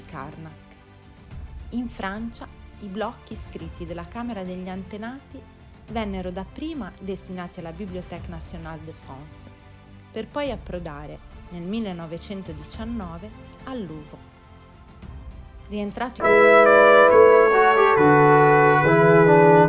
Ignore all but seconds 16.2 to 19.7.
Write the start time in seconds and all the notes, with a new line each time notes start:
16.20 G#3 E4 B4 E5
16.65 D5
17.10 A3 C#5
17.49 F#4 A4
17.76 G4
17.96 D3 F#4 B4
18.81 E3 E4 G#4
19.26 D4